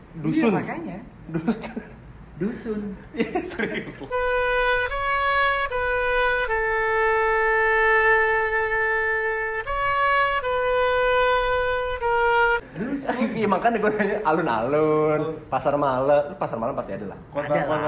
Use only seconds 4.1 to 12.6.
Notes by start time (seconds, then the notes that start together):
4.10 B4
4.89 C#5
5.70 B4
6.48 A4
9.65 C#5
10.42 B4
12.01 A#4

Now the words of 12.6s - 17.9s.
Dusun. iya makanya gue nanya alun-alun pasar malam Lu pasar malam pasti ada lah Kota kota